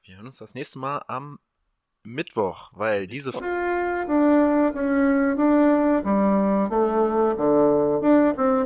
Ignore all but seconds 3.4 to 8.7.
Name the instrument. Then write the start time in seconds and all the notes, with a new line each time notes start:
bassoon
3.40 F4
4.07 D4
4.73 C#4
5.36 D4
6.04 G3
6.69 A3
7.37 D3
8.00 D4
8.37 C4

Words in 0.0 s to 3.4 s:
Wir hören uns das nächste Mal am Mittwoch, weil diese Mittwoch.